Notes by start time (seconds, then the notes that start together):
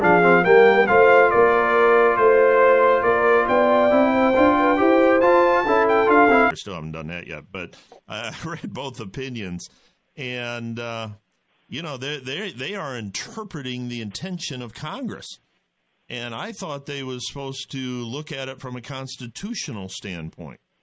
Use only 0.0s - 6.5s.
0.00 F3 D4 G#4 F5
0.21 C4
0.43 G3 A#3 A#4 G5
0.86 A3 F4 C5 F5
1.30 A#3 A#4 D5
2.16 A3 C5
3.02 A#3 A#4 D5
3.47 B3 D5 G5
3.90 C4 E4
4.12 C5
4.35 D4 F4
4.59 B4
4.77 E4 G4 C5
5.20 F4 A5
5.64 C#4 E4 A4
5.88 G5
6.06 D4 F4 F5
6.28 C4 E4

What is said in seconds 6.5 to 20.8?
I still haven't done that yet, but I read both opinions, and uh, you know, they they they are interpreting the intention of Congress, and I thought they was supposed to look at it from a constitutional standpoint.